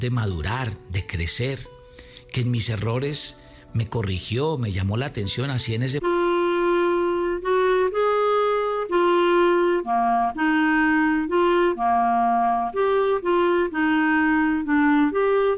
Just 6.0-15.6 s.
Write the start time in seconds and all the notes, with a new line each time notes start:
6.01 F4
7.42 F#4
7.91 G#4
8.89 F4
9.84 A#3
10.35 D#4
11.28 F4
11.75 A#3
12.73 G4
13.21 F4
13.71 D#4
14.64 D4
15.11 G4